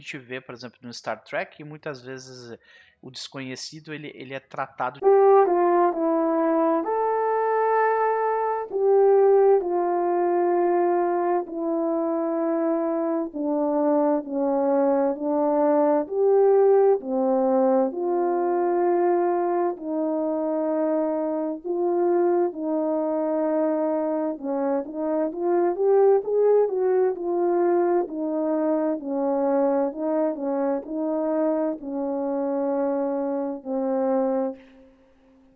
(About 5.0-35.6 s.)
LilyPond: \new Staff \with { instrumentName = "horn" } { \time 4/4 \tempo 4 = 65 g'8 f'8 e'4 a'2 | g'4 f'2 e'4~ | e'4 d'4 cis'4 d'4 | g'4 c'4 f'2 |
dis'2 f'4 dis'4~ | dis'4 cis'8 dis'8 f'8 g'8 gis'8 fis'8 | f'4 dis'4 cis'4 dis'8 cis'8 | dis'4 cis'2 c'4 | }